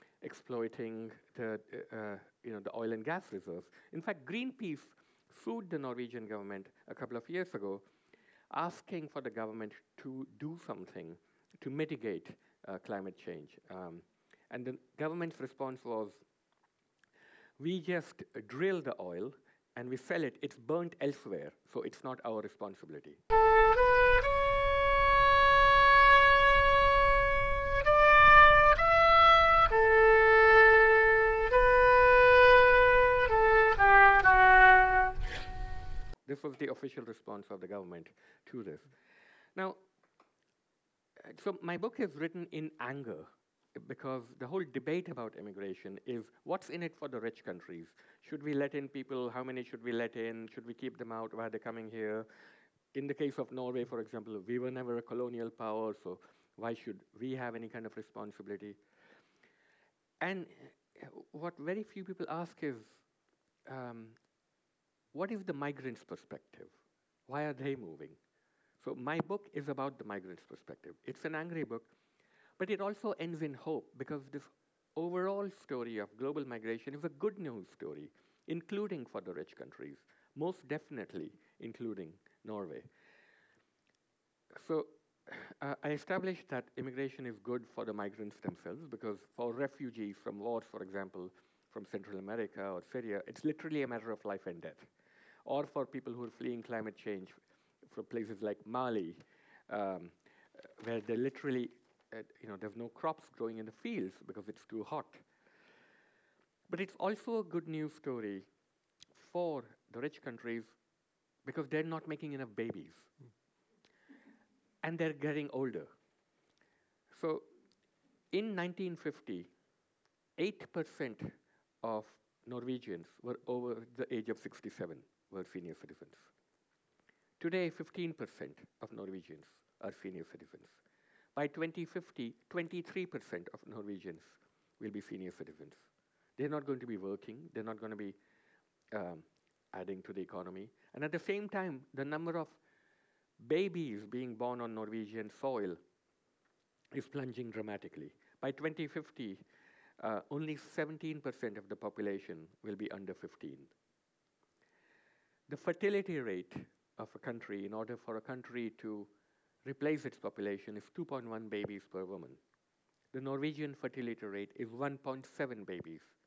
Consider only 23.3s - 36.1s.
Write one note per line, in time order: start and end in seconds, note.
23.30 23.75 A4
23.75 24.21 B4
24.22 27.85 C#5
27.85 28.75 D5
28.77 29.68 E5
29.70 31.51 A4
31.51 33.29 B4
33.29 33.74 A4
33.78 34.23 G4
34.23 35.13 F#4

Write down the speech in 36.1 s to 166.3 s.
This was the official response of the government to this. Now, so my book is written in anger because the whole debate about immigration is what's in it for the rich countries? Should we let in people? How many should we let in? Should we keep them out? Why are they coming here? In the case of Norway, for example, we were never a colonial power, so why should we have any kind of responsibility? And what very few people ask is um, what is the migrant's perspective? Why are they moving? So, my book is about the migrant's perspective. It's an angry book, but it also ends in hope because this overall story of global migration is a good news story, including for the rich countries, most definitely including Norway. So, uh, I established that immigration is good for the migrants themselves because for refugees from wars, for example, from Central America or Syria, it's literally a matter of life and death. Or for people who are fleeing climate change from places like Mali, um, where they literally, uh, you know, there's no crops growing in the fields because it's too hot. But it's also a good news story for the rich countries because they're not making enough babies. Mm and they're getting older. So in 1950, 8% of Norwegians were over the age of 67, were senior citizens. Today, 15% of Norwegians are senior citizens. By 2050, 23% of Norwegians will be senior citizens. They're not going to be working, they're not going to be um, adding to the economy. And at the same time, the number of babies being born on Norwegian soil is plunging dramatically. By 2050, uh, only 17% of the population will be under 15. The fertility rate of a country, in order for a country to replace its population, is 2.1 babies per woman. The Norwegian fertility rate is 1.7 babies